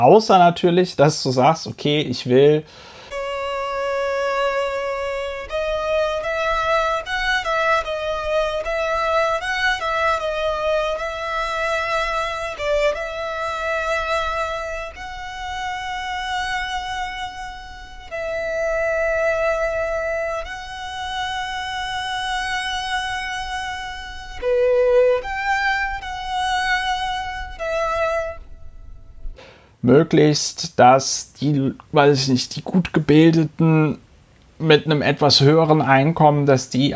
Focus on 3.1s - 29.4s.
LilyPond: \new Staff \with { instrumentName = "violin" } { \time 4/4 \tempo 4 = 76 cis''2. dis''4 | e''4 fis''8 e''8 dis''4 e''4 | fis''8 e''8 dis''4 e''2 | d''8 e''2~ e''8 fis''4~ |
fis''2. e''4~ | e''2 fis''2~ | fis''2. b'4 | g''4 fis''2 e''4 | }